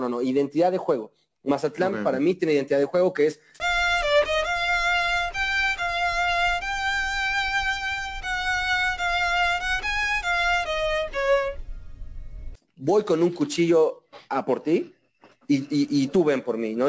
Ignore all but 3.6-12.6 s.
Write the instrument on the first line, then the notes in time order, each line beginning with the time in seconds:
violin
3.60 F5
4.02 D5
4.25 D#5
4.44 F5
5.33 G5
5.77 F5
6.61 G5
8.22 F#5
8.97 F5
9.60 F#5
9.82 G#5
10.22 F5
10.65 D#5
11.13 C#5